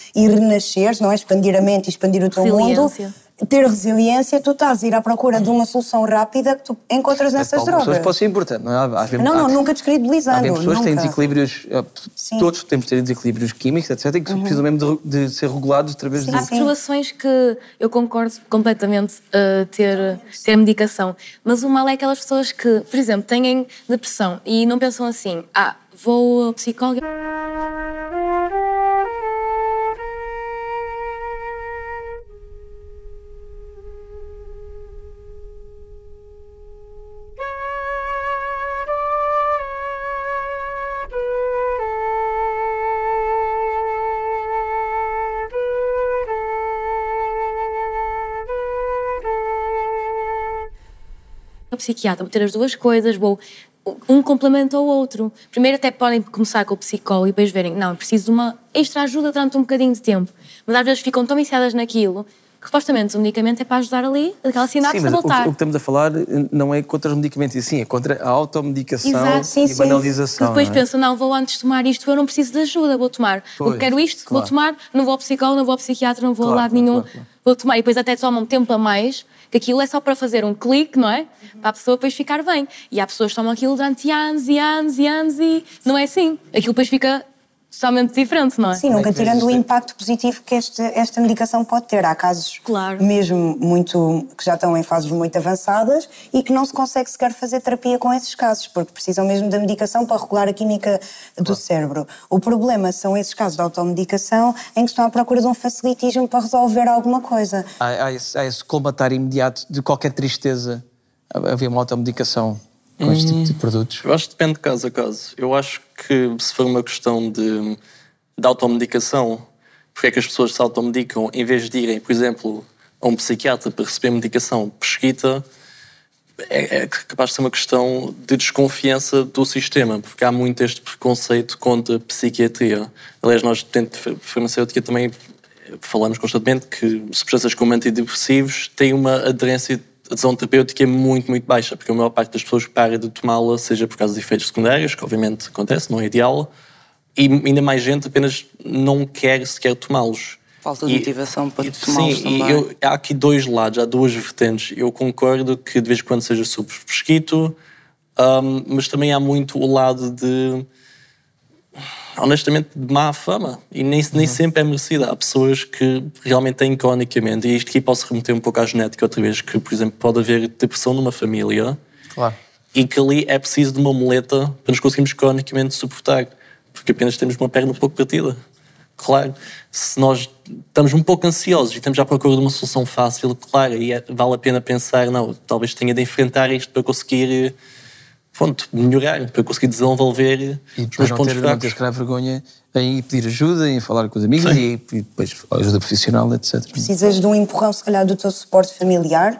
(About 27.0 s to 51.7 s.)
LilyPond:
\new Staff \with { instrumentName = "flute" } { \time 4/4 \tempo 4 = 81 dis'4. f'8 g'8. ais'16 a'4 | ais'2. gis'4~ | gis'1~ | gis'2 cis''2 |
d''4 cis''2 b'4 | a'1~ | a'4 b'4 a'2~ | a'4 b'4 a'2 | }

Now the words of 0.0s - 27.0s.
e renasceres, não é? Expandir a mente e expandir o teu mundo. Ter resiliência, tu estás a ir à procura de uma solução rápida que tu encontras nessas algumas drogas. pessoas pode ser importante, não é? Às vezes- Não, não, há- nunca descredibilizando. Há pessoas que têm nunca. desequilíbrios, eh, todos temos de ter desequilíbrios químicos, etc., e que Uhum. precisam mesmo de, de ser regulados através de. Há situações que eu concordo completamente uh, ter, ter medicação, mas o mal é aquelas pessoas que, por exemplo, têm depressão e não pensam assim: ah, vou ao psicólogo e